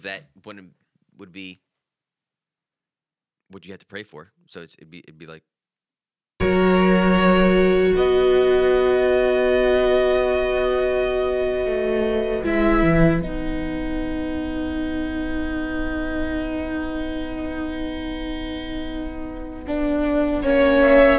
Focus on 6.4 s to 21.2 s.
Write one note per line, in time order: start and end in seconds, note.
6.40 7.92 F#3
6.40 12.43 F#4
6.40 7.94 A#4
6.40 7.93 C#5
7.94 11.65 B3
7.94 20.41 B4
7.94 12.44 D#5
11.65 12.43 A3
12.43 12.82 G#3
12.43 13.21 E4
12.43 13.22 E5
12.82 13.21 E3
13.21 20.42 B3
13.21 19.64 D#4
13.21 20.82 F#5
19.67 20.43 D4
20.42 21.19 A#3
20.42 21.19 C#4
20.42 21.19 C#5
20.82 21.19 E5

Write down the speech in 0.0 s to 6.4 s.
that wouldn't would be what you have to pray for. So it's it'd be it'd be like